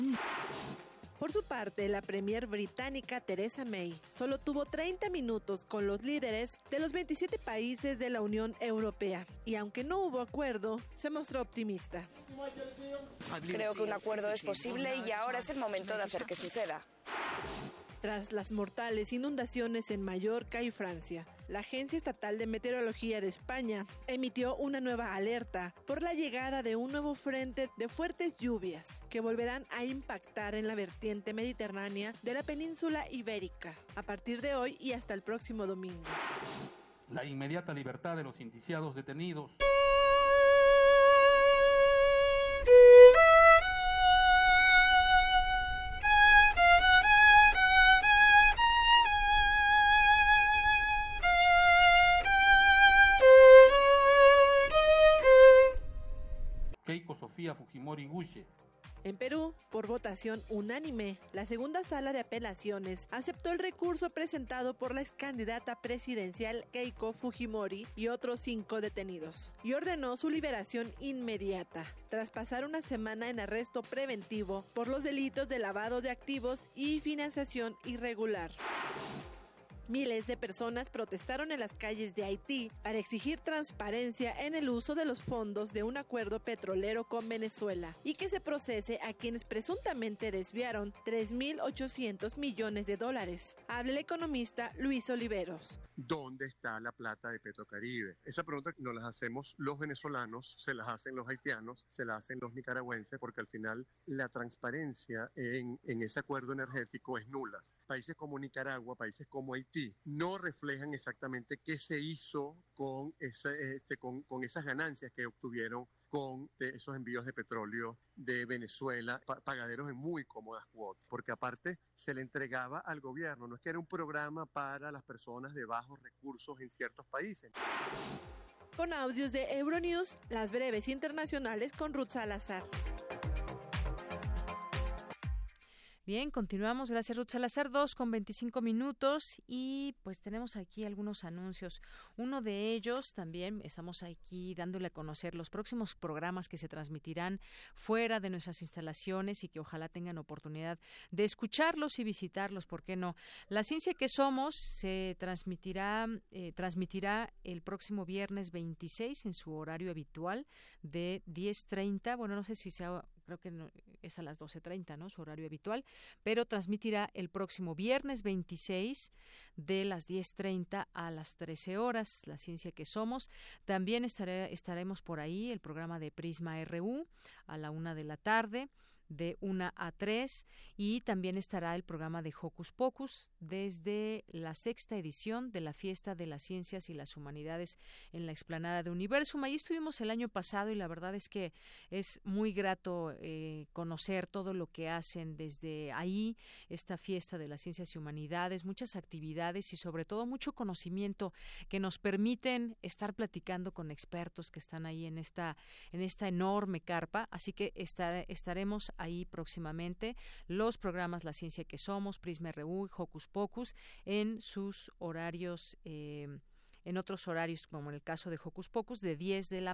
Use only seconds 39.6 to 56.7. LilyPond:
\new Staff \with { instrumentName = "violin" } { \time 4/4 \tempo 4 = 119 cis''1~ | cis''2 b'4 e''4 | fis''1~ | fis''8. gis''4 f''8 fis''8 gis''4 fis''16~ |
fis''8. gis''4 ais''4 gis''4~ gis''16~ | gis''2. f''4~ | f''4 g''2 c''4 | cis''2 dis''4 c''4 | }